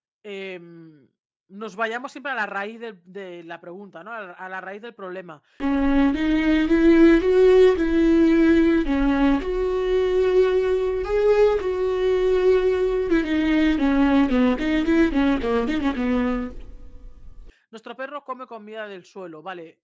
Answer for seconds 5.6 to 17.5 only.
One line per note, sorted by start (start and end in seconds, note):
5.60 6.14 C#4
6.14 6.68 D#4
6.68 7.21 E4
7.21 7.75 F#4
7.76 8.85 E4
8.85 9.40 C#4
9.41 11.04 F#4
11.04 11.59 G#4
11.60 13.10 F#4
13.10 13.23 E4
13.24 13.78 D#4
13.78 14.29 C#4
14.29 14.56 B3
14.59 14.85 D#4
14.85 15.11 E4
15.11 15.39 C#4
15.42 15.67 A#3
15.67 15.80 D#4
15.80 15.94 C#4
15.95 16.50 B3